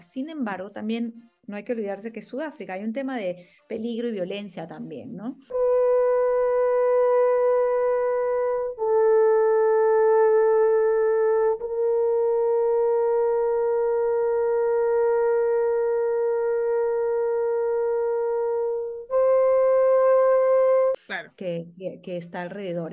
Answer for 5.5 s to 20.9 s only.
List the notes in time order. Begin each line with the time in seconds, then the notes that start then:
5.50 B4
8.78 A4
11.59 A#4
19.09 C5